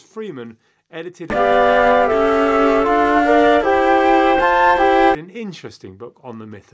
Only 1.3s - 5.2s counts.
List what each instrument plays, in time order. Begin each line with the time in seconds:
1.30 cello B3, trombone G4, clarinet D5, flute F5
2.06 cello C#4, clarinet A4, flute E5
2.83 cello D4, trombone F4, flute F5
3.25 trombone A#4, clarinet D5
3.60 cello E4, trombone G4, clarinet C5, flute G5
4.39 trombone F4, cello F4, flute A5
4.77 cello E4, trombone G4, flute G5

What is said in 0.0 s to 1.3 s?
Freeman edited